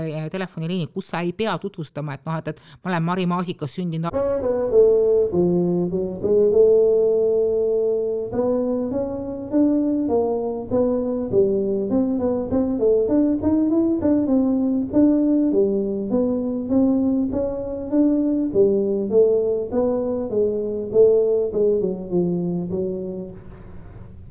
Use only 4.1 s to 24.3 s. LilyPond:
\new Staff \with { instrumentName = "tuba" } { \time 4/4 \tempo 4 = 100 cis'8 b8 a4 f4 fis8 gis8 | a2. b4 | cis'4 d'4 ais4 b4 | g4 c'8 b8 c'8 a8 d'8 dis'8 |
e'8 d'8 c'4 d'4 g4 | b4 c'4 cis'4 d'4 | g4 a4 b4 gis4 | a4 gis8 fis8 f4 fis4 | }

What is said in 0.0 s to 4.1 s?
telefoniliinid, kus sa ei pea tutvustama, et noh, et, et ma olen Mari Maasikas sündinud